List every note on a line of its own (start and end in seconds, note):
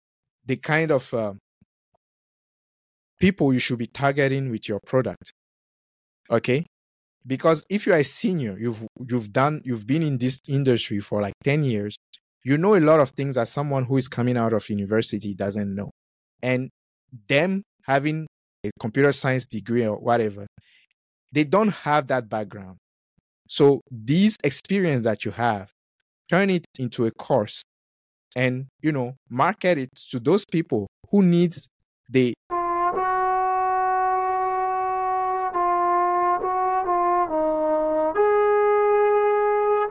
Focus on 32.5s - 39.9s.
32.50 32.93 F4
32.95 35.53 F#4
35.53 36.40 F4
36.41 36.85 F#4
36.85 37.28 F4
37.28 38.14 D#4
38.14 39.88 G#4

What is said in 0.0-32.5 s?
the kind of uh, people you should be targeting with your product. Okay. Because if you are a senior, you've, you've done, you've been in this industry for like 10 years, you know a lot of things that someone who is coming out of university doesn't know. And them having a computer science degree or whatever, they don't have that background. So these experience that you have, turn it into a course and, you know, market it to those people who need the